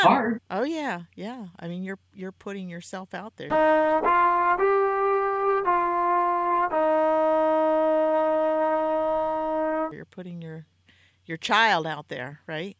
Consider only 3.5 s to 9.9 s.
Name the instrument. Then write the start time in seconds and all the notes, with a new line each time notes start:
trombone
3.50 D#4
4.04 F4
4.58 G4
5.64 F4
6.70 D#4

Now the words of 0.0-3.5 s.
Hard. Oh yeah, yeah. I mean, you're you're putting yourself out there.